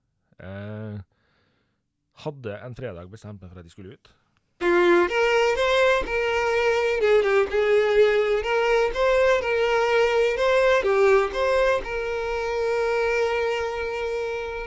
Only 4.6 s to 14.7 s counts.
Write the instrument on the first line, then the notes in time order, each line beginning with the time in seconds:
violin
4.61 F4
5.08 A#4
5.55 C5
6.05 A#4
7.00 G#4
7.22 G4
7.50 G#4
8.42 A#4
8.94 C5
9.41 A#4
10.36 C5
10.82 G4
11.33 C5
11.83 A#4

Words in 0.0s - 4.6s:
Eh, hadde en fredag bestemt meg for at jeg skulle ut,